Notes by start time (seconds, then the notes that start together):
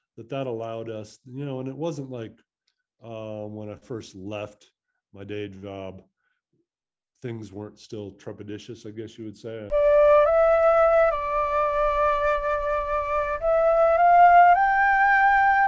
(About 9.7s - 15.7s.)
9.70 D5
10.25 E5
11.11 D5
13.40 E5
13.97 F5
14.54 G5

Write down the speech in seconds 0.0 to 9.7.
that that allowed us, you know, and it wasn't like uh, when I first left my day job, things weren't still trepidatious, I guess you would say.